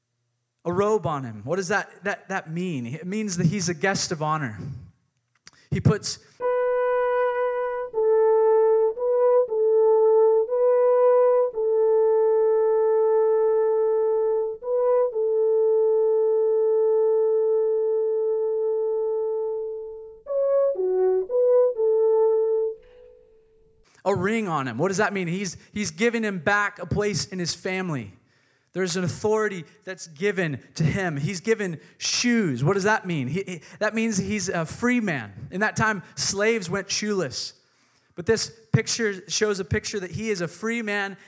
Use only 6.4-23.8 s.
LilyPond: \new Staff \with { instrumentName = "horn" } { \time 4/4 \tempo 4 = 117 b'2. a'4~ | a'4 b'4 a'2 | b'2 a'2~ | a'1 |
b'4 a'2.~ | a'1~ | a'2. cis''4 | fis'4 b'4 a'2 | }